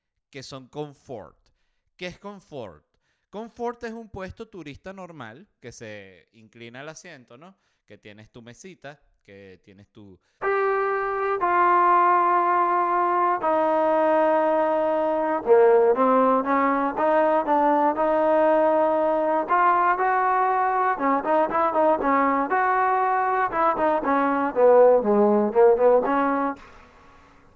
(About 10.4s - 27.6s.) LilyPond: \new Staff \with { instrumentName = "trombone" } { \time 4/4 \tempo 4 = 119 g'2 f'2~ | f'2 dis'2~ | dis'2 ais4 c'4 | cis'4 dis'4 d'4 dis'4~ |
dis'2 f'4 fis'4~ | fis'4 cis'8 dis'8 e'8 dis'8 cis'4 | fis'2 e'8 dis'8 cis'4 | b4 gis4 ais8 b8 cis'4 | }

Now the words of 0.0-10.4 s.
que son Comfort. ¿Qué es Comfort? Comfort es un puesto turista normal que se inclina el asiento, ¿no? Que tienes tu mesita, que tienes tu